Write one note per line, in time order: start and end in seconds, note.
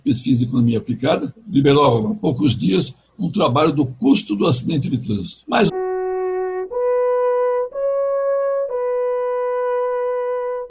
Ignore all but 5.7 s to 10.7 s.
5.70 6.69 F#4
6.70 7.70 B4
7.72 8.69 C#5
8.69 10.69 B4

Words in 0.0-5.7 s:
Pesquisa e Economia Aplicada, liberou há poucos dias um trabalho do custo do acidente de trânsito. Mais